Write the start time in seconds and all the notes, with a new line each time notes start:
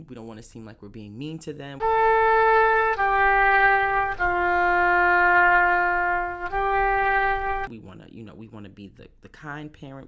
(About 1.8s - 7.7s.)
1.80 A4
2.97 G4
4.18 F4
6.50 G4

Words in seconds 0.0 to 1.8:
We don't want to seem like we're being mean to them.